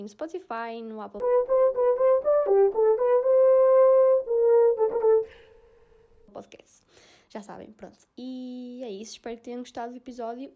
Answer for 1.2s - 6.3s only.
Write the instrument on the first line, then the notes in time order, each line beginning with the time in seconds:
horn
1.20 B4
1.48 C5
1.74 B4
1.96 C5
2.24 D5
2.46 G4
2.74 A4
2.98 B4
3.22 C5
4.26 A#4
4.77 A4
4.92 A#4
5.01 A4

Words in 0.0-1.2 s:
no Spotify, no Apple